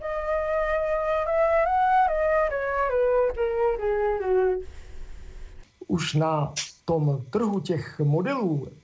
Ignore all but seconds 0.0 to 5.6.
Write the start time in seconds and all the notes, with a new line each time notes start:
0.00 D#5
1.26 E5
1.65 F#5
2.08 D#5
2.49 C#5
2.89 B4
3.36 A#4
3.78 G#4
4.19 F#4